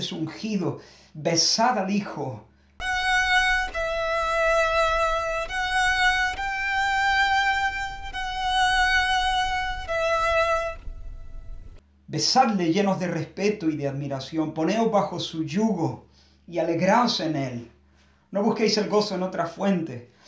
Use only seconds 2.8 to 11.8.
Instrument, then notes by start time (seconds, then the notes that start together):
violin
2.80 F#5
3.73 E5
5.48 F#5
6.36 G5
8.12 F#5
9.87 E5